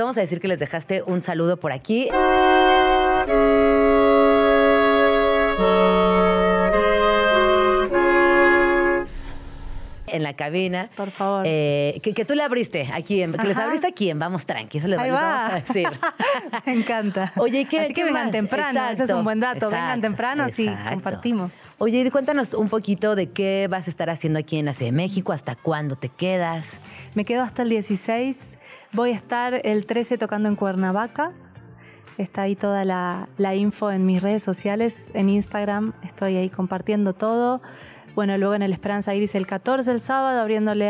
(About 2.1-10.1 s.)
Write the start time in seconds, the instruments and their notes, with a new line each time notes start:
2.10 bassoon D#4, clarinet F#4, oboe C5, flute F#5
3.26 bassoon C#4, clarinet G#4, oboe C#5, flute E5
5.54 bassoon F#3, clarinet A4, flute D#5
6.69 bassoon G#3, clarinet G#4, oboe C5
7.31 clarinet F#4
7.88 bassoon C#3, clarinet F4, oboe G#4, flute C#5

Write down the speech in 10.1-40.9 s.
en la cabina. Por favor. Eh, que, tú le abriste aquí, en, que les abriste aquí en Vamos Tranqui. Eso les, vamos a decir. Me encanta. Oye, ¿qué, Así que vengan temprano. Ese es un buen dato. vengan temprano, así compartimos. Oye, cuéntanos un poquito de qué vas a estar haciendo aquí en la Ciudad de México? ¿Hasta cuándo te quedas? Me quedo hasta el 16. Voy a estar el 13 tocando en Cuernavaca. Está ahí toda la, info en mis redes sociales, en Instagram. Estoy ahí compartiendo todo. Bueno, luego en el Esperanza Iris el 14, el sábado, abriéndole